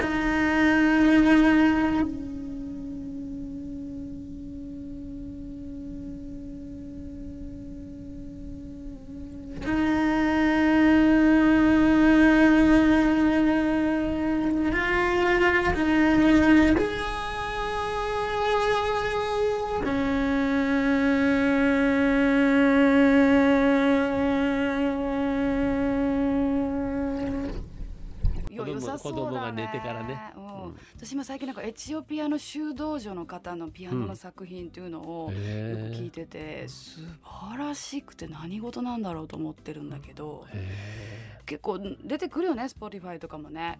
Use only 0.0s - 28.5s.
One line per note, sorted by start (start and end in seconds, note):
0.00 2.02 D#4
2.02 9.64 C#4
9.65 14.72 D#4
14.72 15.73 F4
15.74 16.76 D#4
16.77 19.82 G#4
19.84 27.47 C#4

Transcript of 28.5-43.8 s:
子供良さそうだね。寝てからね。うん。うん。私も最近なんかエチオピアの修道女の方のピアノの作品っていうのをよくへ聞いてて素晴らしくて何事なんだろうと思ってるんだけどえ結構出てくるよね Spotify とかもね。